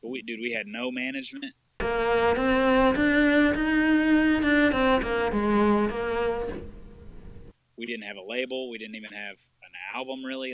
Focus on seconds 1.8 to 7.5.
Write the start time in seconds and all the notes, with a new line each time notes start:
1.80 A#3
2.36 C4
2.95 D4
3.54 D#4
4.42 D4
4.72 C4
5.02 A#3
5.32 G#3
5.89 A#3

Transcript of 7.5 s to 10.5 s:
We didn't have a label. We didn't even have an album really.